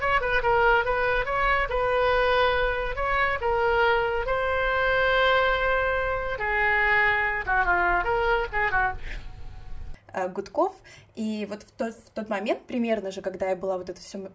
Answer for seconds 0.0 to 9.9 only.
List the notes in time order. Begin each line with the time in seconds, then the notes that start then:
0.00 C#5
0.21 B4
0.42 A#4
0.85 B4
1.25 C#5
1.69 B4
2.95 C#5
3.41 A#4
4.26 C5
6.38 G#4
7.46 F#4
7.64 F4
8.04 A#4
8.52 G#4
8.71 F#4